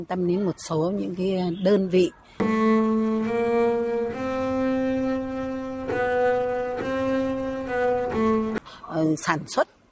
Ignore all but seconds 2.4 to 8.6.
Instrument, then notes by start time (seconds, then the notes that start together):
double bass
2.40 A3
3.26 A#3
4.13 C4
5.91 B3
6.80 C4
7.67 B3
8.13 A3